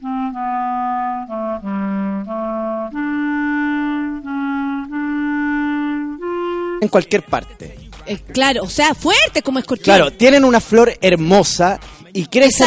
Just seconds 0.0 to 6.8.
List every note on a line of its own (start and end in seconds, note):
0.00 0.31 C4
0.31 1.27 B3
1.27 1.59 A3
1.60 2.25 G3
2.25 2.90 A3
2.91 4.21 D4
4.22 4.87 C#4
4.88 6.18 D4
6.18 6.82 F4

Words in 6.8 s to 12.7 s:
en cualquier parte. Eh, claro, o sea, fuerte como escorpión. Claro, tienen una flor hermosa y crecen.